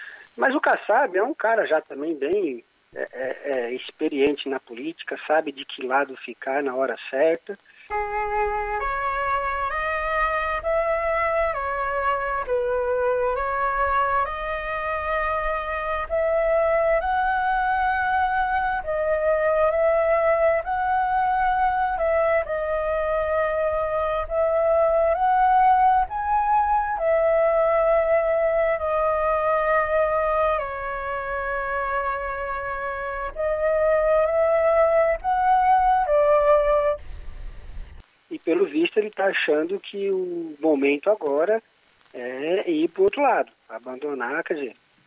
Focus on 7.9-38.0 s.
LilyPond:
\new Staff \with { instrumentName = "flute" } { \time 4/4 \tempo 4 = 66 gis'4 cis''4 dis''4 e''4 | cis''4 b'4 cis''4 dis''4~ | dis''4 e''4 fis''2 | dis''4 e''4 fis''4. e''8 |
dis''2 e''4 fis''4 | gis''4 e''2 dis''4~ | dis''4 cis''2. | dis''4 e''4 fis''4 d''4 | }